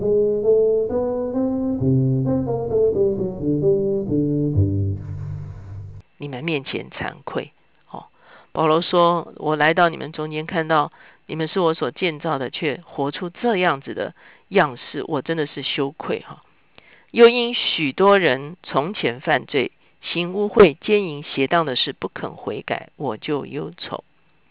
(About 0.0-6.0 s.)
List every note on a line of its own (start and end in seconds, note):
0.00 0.43 G#3
0.43 0.88 A3
0.89 1.33 B3
1.33 1.79 C4
1.79 2.25 C3
2.25 2.46 C4
2.46 2.69 A#3
2.69 2.92 A3
2.94 3.16 G3
3.18 3.39 F#3
3.39 3.61 D3
3.61 4.06 G3
4.08 4.53 D3
4.54 4.99 G2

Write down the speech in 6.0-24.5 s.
你们面前惭愧。哦，保罗说，我来到你们中间，看到你们是我所建造的，却活出这样子的样式，我真的是羞愧哈。又因许多人从前犯罪，行污秽、奸淫、邪荡的事，不肯悔改，我就忧愁。